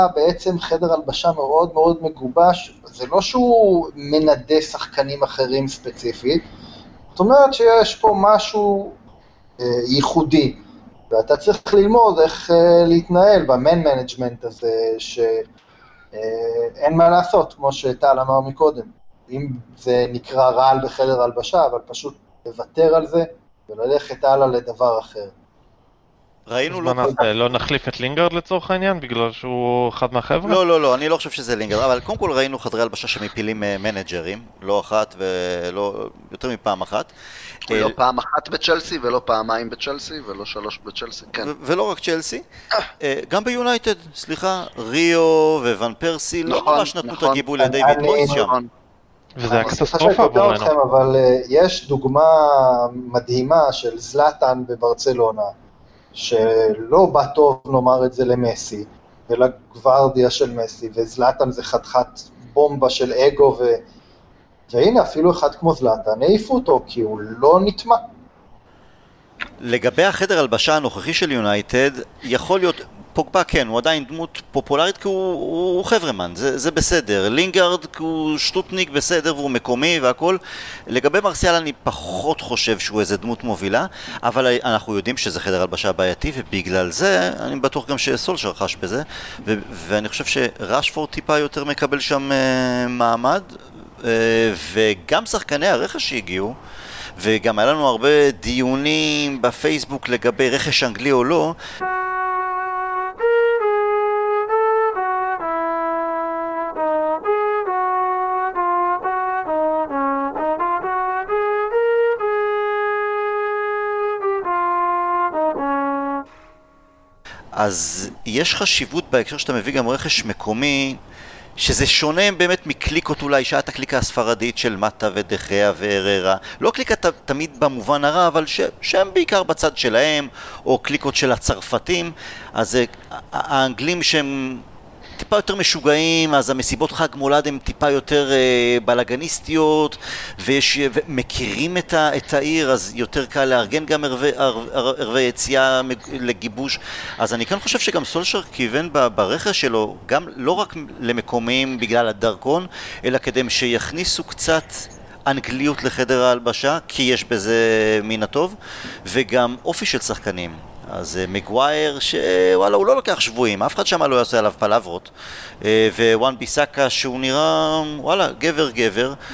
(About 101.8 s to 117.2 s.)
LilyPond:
\new Staff \with { instrumentName = "trombone" } { \time 4/4 \tempo 4 = 133 fis'2. ais'4 | gis'2 a'4 fis'4 | e'2. dis'4 | gis'4 fis'2 f'4 |
fis'4 dis'4 cis'4 dis'8 f'8 | fis'4 gis'4 ais'4 gis'4~ | gis'2.~ gis'8 g'8 | f'2 dis'8 cis'4. | }